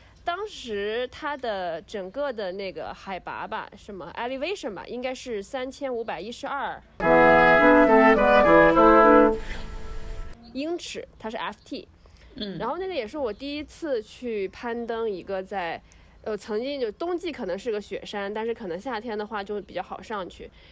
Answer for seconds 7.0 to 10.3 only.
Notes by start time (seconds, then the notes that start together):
7.00 E3 B3 G#4 E5
7.58 B3 D4
7.86 A3 C4 A4
8.14 G#3 B3 B4 D5
8.43 E3 E4 G#4
8.74 A3 E4 C5
9.01 D4 B4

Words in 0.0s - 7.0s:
当时它的整个的那个海拔吧，什么 elevation 吧，应该是三千五百一十二